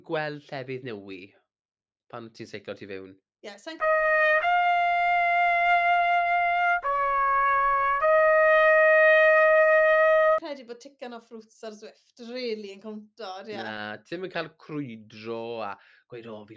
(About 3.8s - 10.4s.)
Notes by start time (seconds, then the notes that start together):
3.80 D#5
4.41 F5
6.83 C#5
8.01 D#5